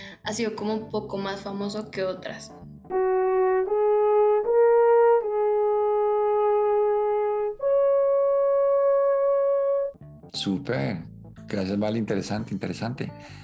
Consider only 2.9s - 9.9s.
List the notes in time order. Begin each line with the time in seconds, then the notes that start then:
2.90 F#4
3.66 G#4
4.44 A#4
5.21 G#4
7.59 C#5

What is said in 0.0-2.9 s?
ha sido como un poco más famoso que otras.